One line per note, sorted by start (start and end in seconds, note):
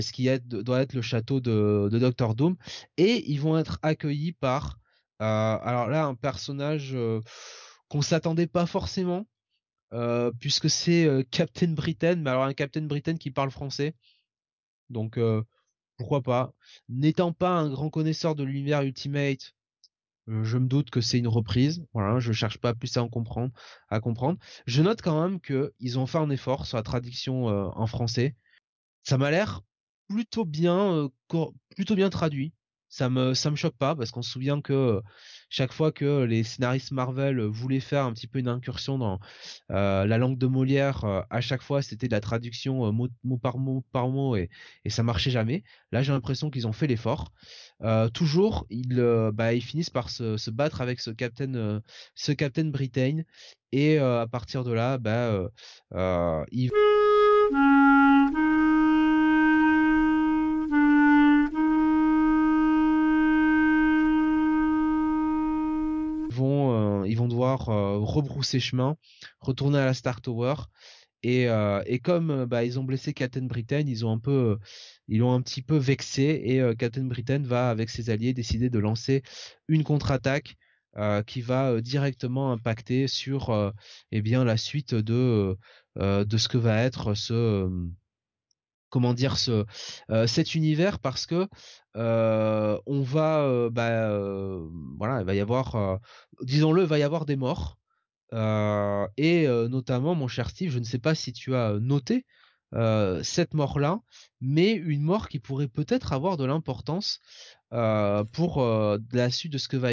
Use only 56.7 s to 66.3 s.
56.70 57.50 G#4
57.50 58.30 C#4
58.31 60.68 D#4
60.68 61.48 D4
61.51 66.30 D#4